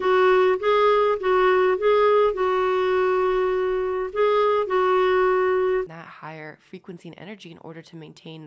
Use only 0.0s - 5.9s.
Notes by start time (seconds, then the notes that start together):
0.00 F#4
0.59 G#4
1.20 F#4
1.78 G#4
2.33 F#4
4.13 G#4
4.66 F#4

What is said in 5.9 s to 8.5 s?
that higher frequency and energy in order to maintain